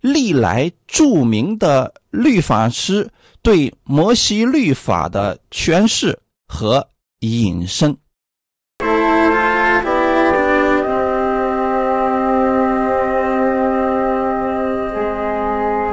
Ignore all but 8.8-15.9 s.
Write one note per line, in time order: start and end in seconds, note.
8.80 9.82 A3
8.80 9.31 E4
8.80 9.82 A4
8.80 9.82 C5
9.31 9.82 F4
9.82 10.84 B3
9.82 10.33 E4
9.82 14.91 G4
9.82 10.82 D5
10.36 10.86 D4
10.82 14.91 C4
10.82 15.92 C4
10.82 15.91 D#5
14.92 15.92 G#3
14.92 15.92 G#4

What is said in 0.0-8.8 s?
历来著名的律法师对摩西律法的诠释和引申，